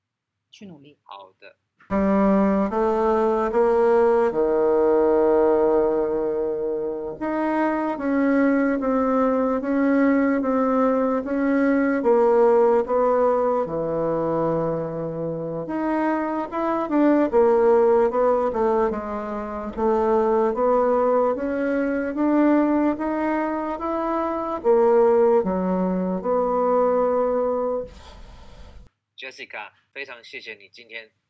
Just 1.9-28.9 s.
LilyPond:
\new Staff \with { instrumentName = "bassoon" } { \time 4/4 \tempo 4 = 74 g4 a4 ais4 dis4~ | dis2~ dis8 dis'4 cis'8~ | cis'8 c'4 cis'4 c'4 cis'8~ | cis'8 ais4 b4 e4.~ |
e4 dis'4 e'8 d'8 ais4 | b8 a8 gis4 a4 b4 | cis'4 d'4 dis'4 e'4 | ais4 fis4 b2 | }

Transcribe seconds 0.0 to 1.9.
去努力。好的